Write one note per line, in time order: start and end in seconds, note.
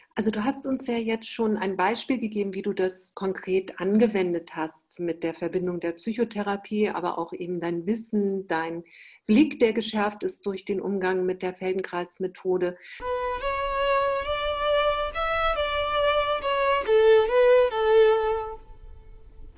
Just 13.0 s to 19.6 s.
13.00 13.40 B4
13.40 14.25 C#5
14.25 15.11 D5
15.14 15.55 E5
15.55 16.41 D5
16.41 16.84 C#5
16.86 17.28 A4
17.28 17.70 B4
17.70 18.55 A4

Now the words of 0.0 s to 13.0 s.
also du hast uns ja jetzt schon ein Beispiel gegeben, wie du das konkret angewendet hast mit der Verbindung der Psychotherapie, aber auch eben dein Wissen, dein Blick, der geschärft ist durch den Umgang mit der Feldenkreismethode.